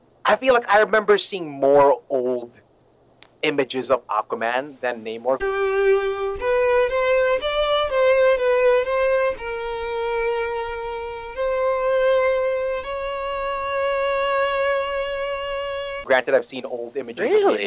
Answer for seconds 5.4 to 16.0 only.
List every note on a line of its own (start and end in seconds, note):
5.40 6.36 G4
6.40 6.89 B4
6.89 7.39 C5
7.41 7.90 D5
7.90 8.37 C5
8.37 8.84 B4
8.84 9.34 C5
9.38 11.35 A#4
11.35 12.83 C5
12.83 16.04 C#5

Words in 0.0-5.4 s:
I I feel like I remember seeing more old images of Aquaman than Namor.